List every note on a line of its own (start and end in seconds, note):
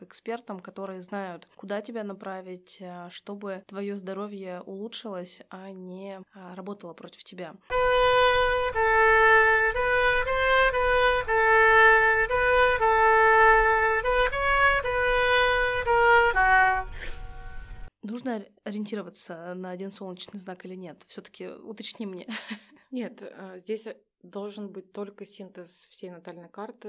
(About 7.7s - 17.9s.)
7.70 8.72 B4
8.74 9.74 A4
9.74 10.25 B4
10.25 10.72 C5
10.72 11.23 B4
11.27 12.29 A4
12.29 12.79 B4
12.79 14.03 A4
14.03 14.28 B4
14.31 14.82 C#5
14.83 15.85 B4
15.85 16.34 A#4
16.34 16.85 F#4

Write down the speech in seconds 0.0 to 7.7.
экспертам, которые знают, куда тебя направить, а, чтобы твое здоровье улучшилось, а не работало против тебя.